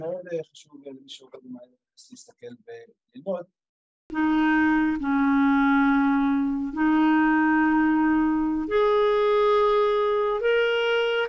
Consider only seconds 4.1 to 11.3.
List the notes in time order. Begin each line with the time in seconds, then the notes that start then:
4.10 D#4
5.00 C#4
6.73 D#4
8.67 G#4
10.40 A#4